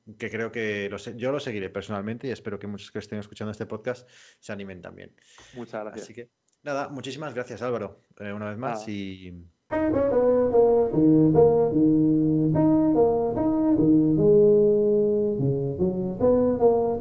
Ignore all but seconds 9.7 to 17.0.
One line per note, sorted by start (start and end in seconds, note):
9.71 9.92 D#4
9.93 10.11 C#4
10.11 10.51 B3
10.51 10.92 A#3
10.92 11.33 D#3
11.34 11.71 A#3
11.71 12.52 D#3
12.54 12.94 D#4
12.95 13.35 A#3
13.36 13.76 D#4
13.78 14.17 D#3
14.17 15.39 G#3
15.39 15.78 C#3
15.78 16.19 F#3
16.20 16.59 B3
16.59 16.99 A#3